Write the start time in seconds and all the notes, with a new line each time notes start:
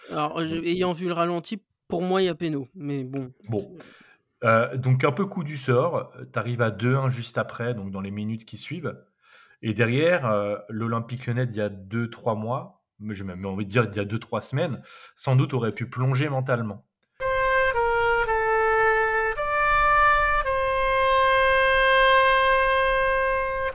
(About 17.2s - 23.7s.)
17.20 C5
17.74 A#4
18.26 A4
19.36 D5
20.44 C5